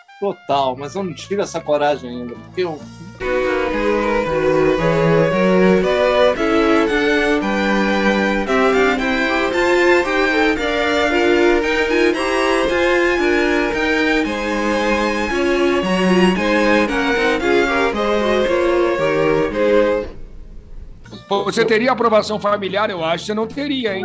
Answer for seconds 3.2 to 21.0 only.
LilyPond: <<
  \new Staff \with { instrumentName = "violin" } { \time 4/4 \tempo 4 = 114 b'2. cis''4~ | cis''4 d''4 e''4 fis''4 | g''2 e''8 f''8 g''4 | a''4 g''4 f''2 |
g''8 gis''8 ais''4 gis''2 | g''4 gis''2. | ais''4 gis''4 fis''4 f''4 | dis''4 cis''2 c''4 | }
  \new Staff \with { instrumentName = "violin" } { \time 4/4 fis'4 gis'8 ais'8 b'2 | ais'4 b'4 a'2 | b'2 g'4 c''4~ | c''2 d''4 ais'4~ |
ais'4 c''2 ais'4~ | ais'4 c''2 cis''4~ | cis''4 c''4 ais'4 gis'8 ais'8 | c''2 ais'4 gis'4 | }
  \new Staff \with { instrumentName = "viola" } { \time 4/4 dis'2 fis'4 gis'4 | fis'2 e'4 d'4~ | d'2 c'4. g'8 | f'4 g'8 a'8 ais'4 f'4 |
dis'8 f'8 g'4 f'2 | dis'2. f'4 | fis'8 f'8 dis'4 cis'8 dis'8 f'8 g'8 | gis'8 fis'8 f'4 g'4 dis'4 | }
  \new Staff \with { instrumentName = "cello" } { \time 4/4 b8 ais8 gis4 dis4 e4 | fis4 b4 cis'4 d'4 | g2 c'8 d'8 e'4 | f'4 dis'4 d'2 |
dis'4 e'4 f'4 d'4 | dis'4 gis2 cis'4 | fis4 gis4 ais8 c'8 cis'4 | gis4 ais4 dis4 gis4 | }
>>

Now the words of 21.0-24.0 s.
você eu, teria aprovação familiar, eu acho, você não teria, hein?